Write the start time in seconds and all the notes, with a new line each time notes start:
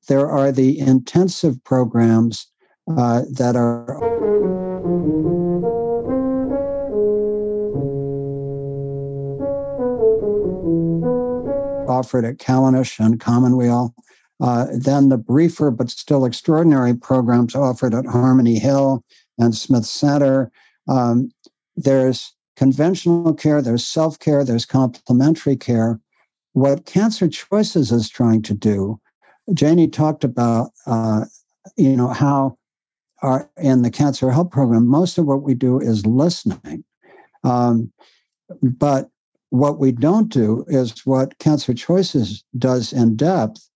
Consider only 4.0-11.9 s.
4.00 A#3
4.20 G#3
4.41 F#3
4.83 F3
5.02 D#3
5.25 F3
5.62 A#3
6.07 C4
6.49 C#4
6.90 G#3
7.74 C#3
9.39 C#4
9.78 B3
9.97 A3
10.21 G#3
10.43 F#3
10.63 E3
11.02 B3
11.45 C#4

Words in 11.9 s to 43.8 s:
offered at Callanish and Commonweal. Uh, then the briefer but still extraordinary programs offered at Harmony Hill and Smith Center. Um, there's conventional care, there's self care, there's complementary care. What Cancer Choices is trying to do, Janie talked about, uh, you know, how our, in the Cancer Help Program, most of what we do is listening. Um, but what we don't do is what Cancer Choices does in depth,